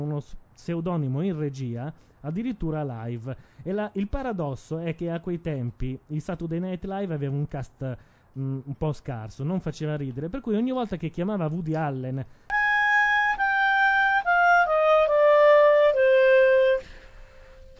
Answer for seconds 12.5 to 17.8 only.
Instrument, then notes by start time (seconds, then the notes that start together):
clarinet
12.50 G#5
13.37 G5
14.24 F5
14.65 D#5
15.08 D5
15.94 C5